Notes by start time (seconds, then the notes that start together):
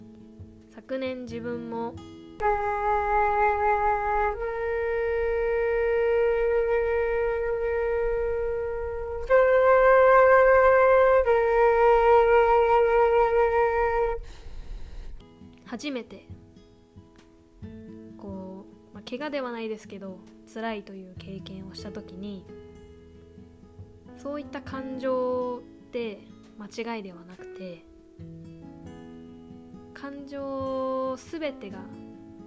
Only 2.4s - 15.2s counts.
2.40 G#4
4.33 A#4
9.29 C5
11.25 A#4